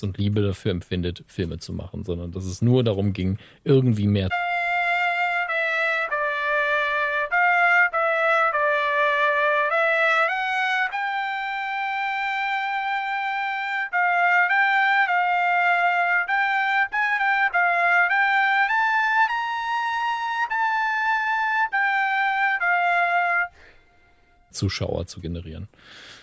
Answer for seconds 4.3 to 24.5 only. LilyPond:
\new Staff \with { instrumentName = "trumpet" } { \time 4/4 \tempo 4 = 100 f''2 e''4 d''4~ | d''4 f''4 e''4 d''4~ | d''4 e''4 fis''4 g''4~ | g''1 |
f''4 g''4 f''2 | g''4 gis''8 g''8 f''4 g''4 | a''4 ais''2 a''4~ | a''4 g''4. f''4. | }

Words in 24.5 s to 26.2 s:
Zuschauer zu generieren.